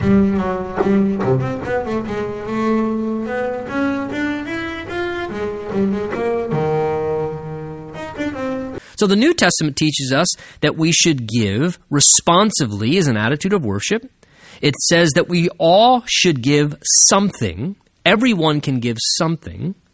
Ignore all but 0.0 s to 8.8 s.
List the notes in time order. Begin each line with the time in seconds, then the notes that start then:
0.01 G3
0.37 F#3
0.81 G3
1.23 C3
1.40 C4
1.65 B3
1.85 A3
2.06 G#3
2.46 A3
3.25 B3
3.68 C#4
4.12 D4
4.45 E4
4.88 F4
5.29 G#3
5.72 G3
5.91 G#3
6.14 A#3
6.52 D#3
7.94 D#4
8.16 D4
8.33 C4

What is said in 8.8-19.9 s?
So the New Testament teaches us that we should give responsively as an attitude of worship. It says that we all should give something. Everyone can give something